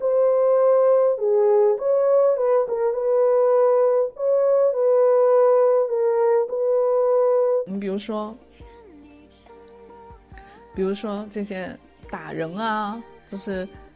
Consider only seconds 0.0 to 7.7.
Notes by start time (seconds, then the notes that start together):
0.00 C5
1.18 G#4
1.78 C#5
2.37 B4
2.68 A#4
2.93 B4
4.16 C#5
4.73 B4
5.88 A#4
6.48 B4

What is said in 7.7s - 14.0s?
你比如说，比如说这些打人啊，就是，